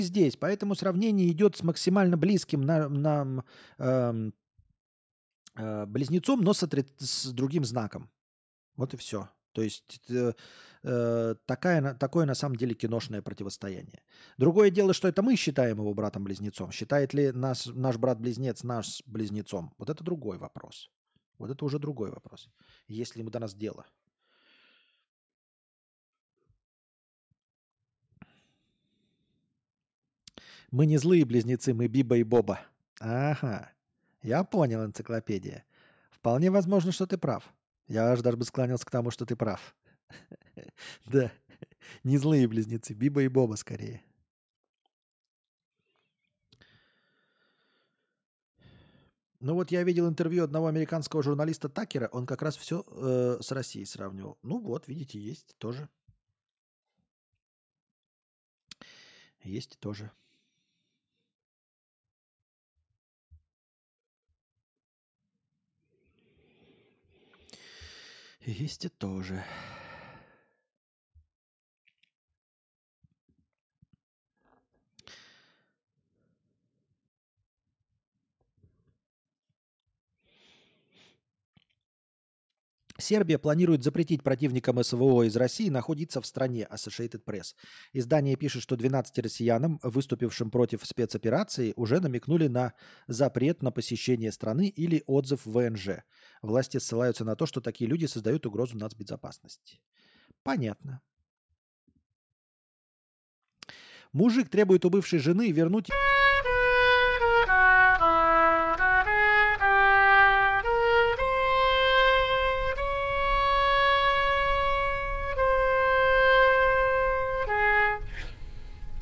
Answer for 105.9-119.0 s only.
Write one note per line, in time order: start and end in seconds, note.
105.90 106.43 C#5
106.44 107.19 B4
107.19 107.46 A#4
107.46 107.98 F#4
107.98 108.77 E4
108.77 109.04 F#4
109.05 109.57 G#4
109.59 110.63 G4
110.63 111.16 A#4
111.17 112.75 C5
112.76 115.36 C#5
115.36 117.47 C5
117.47 117.99 G#4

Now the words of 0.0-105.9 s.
здесь. Поэтому сравнение идет с максимально близким на, на, э, э, близнецом, но с, с другим знаком. Вот и все. То есть э, э, такая, такое на самом деле киношное противостояние. Другое дело, что это мы считаем его братом-близнецом. Считает ли нас, наш брат-близнец наш близнецом? Вот это другой вопрос. Вот это уже другой вопрос. Есть ли ему до нас дело? Мы не злые близнецы, мы Биба и Боба. Ага, я понял, энциклопедия. Вполне возможно, что ты прав. Я аж даже бы склонился к тому, что ты прав. Да, не злые близнецы, Биба и Боба скорее. Ну вот я видел интервью одного американского журналиста Такера, он как раз все э, с Россией сравнивал. Ну вот, видите, есть тоже. Есть тоже. Есть и тоже. Сербия планирует запретить противникам СВО из России находиться в стране Associated Press. Издание пишет, что 12 россиянам, выступившим против спецоперации, уже намекнули на запрет на посещение страны или отзыв ВНЖ. Власти ссылаются на то, что такие люди создают угрозу нацбезопасности. Понятно. Мужик требует у бывшей жены вернуть